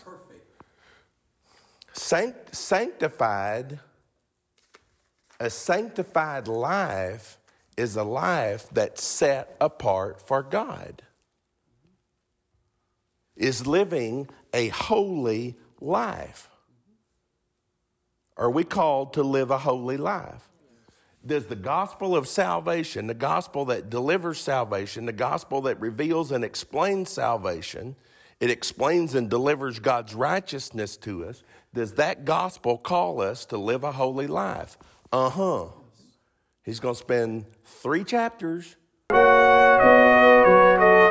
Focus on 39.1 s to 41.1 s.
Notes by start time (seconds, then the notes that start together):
39.10 A#3 F#4 C#5 F#5
39.78 B3 D#5
40.12 B4
40.43 F#3 C#5
40.78 A4 D#5